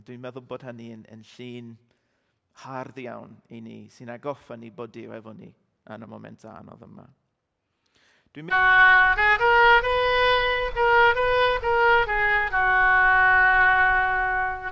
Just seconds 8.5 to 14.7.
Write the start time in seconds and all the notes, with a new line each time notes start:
8.50 F#4
9.16 G#4
9.39 A#4
9.82 B4
10.75 A#4
11.15 B4
11.62 A#4
12.06 G#4
12.51 F#4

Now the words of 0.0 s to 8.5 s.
dwi'n meddwl bod hynny yn, yn llun hardd iawn i ni, sy'n agoffa ni bod Dyw efo ni yn y moment anodd yma. Dwi'n